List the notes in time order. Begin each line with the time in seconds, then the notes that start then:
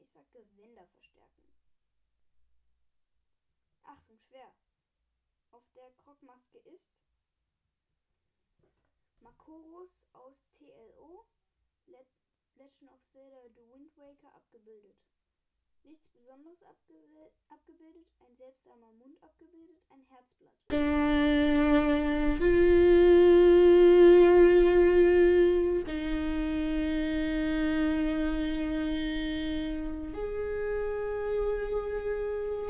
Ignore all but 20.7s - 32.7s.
20.70 D4
22.40 F4
25.87 D#4
30.13 G#4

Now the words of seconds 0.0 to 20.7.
Ich sag Gewänder verstärken. Achtung, schwer. Auf der Krogmaske ist Makoros aus TLO, Legend of Zelda The Wind Waker abgebildet. Nichts Besonderes abge abgebildet, ein seltsamer Mund abgebildet, ein Herzblatt.